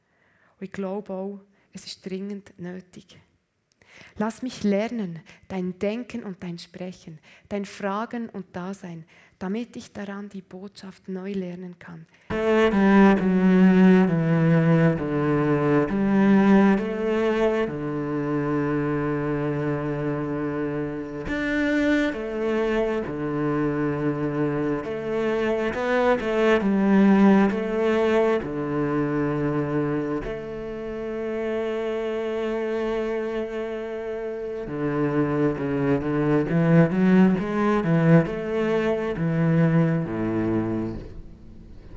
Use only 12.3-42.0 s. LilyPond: \new Staff \with { instrumentName = "cello" } { \time 4/4 \tempo 4 = 67 a8 g8 fis4 e4 d4 | g4 a4 d2~ | d2 d'4 a4 | d2 a4 b8 a8 |
g4 a4 d2 | a1~ | a4 d4 cis8 d8 e8 fis8 | gis8 e8 a4 e4 a,4 | }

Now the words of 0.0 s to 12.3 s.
Und ich glaube auch, es ist dringend nötig. Lass mich lernen, dein Denken und dein Sprechen, dein Fragen und Dasein, damit ich daran die Botschaft neu lernen kann,